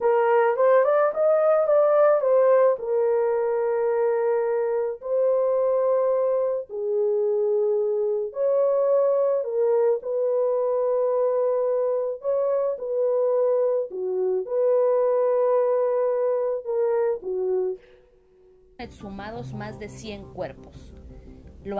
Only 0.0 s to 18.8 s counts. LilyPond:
\new Staff \with { instrumentName = "horn" } { \time 4/4 \tempo 4 = 108 ais'4 c''8 d''8 dis''4 d''4 | c''4 ais'2.~ | ais'4 c''2. | gis'2. cis''4~ |
cis''4 ais'4 b'2~ | b'2 cis''4 b'4~ | b'4 fis'4 b'2~ | b'2 ais'4 fis'4 | }